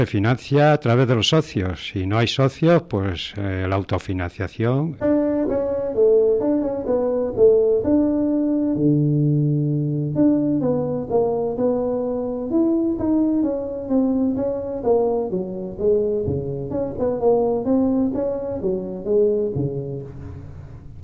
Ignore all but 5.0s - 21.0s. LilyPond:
\new Staff \with { instrumentName = "tuba" } { \time 4/4 \tempo 4 = 128 d'4 cis'4 a4 d'8 cis'8 | b4 a4 d'2 | d2. d'4 | b4 ais4 b2 |
e'4 dis'4 cis'4 c'4 | cis'4 ais4 fis4 gis4 | cis4 cis'8 b8 ais4 c'4 | cis'4 fis4 gis4 cis4 | }